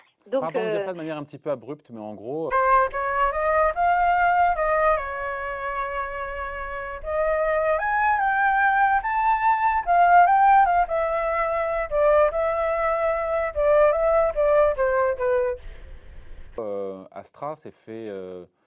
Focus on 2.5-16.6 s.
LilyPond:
\new Staff \with { instrumentName = "flute" } { \time 4/4 \tempo 4 = 147 c''4 cis''4 dis''4 f''4~ | f''4 dis''4 cis''2~ | cis''2. dis''4~ | dis''4 gis''4 g''2 |
a''2 f''4 g''4 | f''8 e''2~ e''8 d''4 | e''2. d''4 | e''4 d''4 c''4 b'4 | }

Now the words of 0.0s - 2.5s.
Donc, Pardon de dire euh, ça de manière un petit peu abrupte, mais en gros,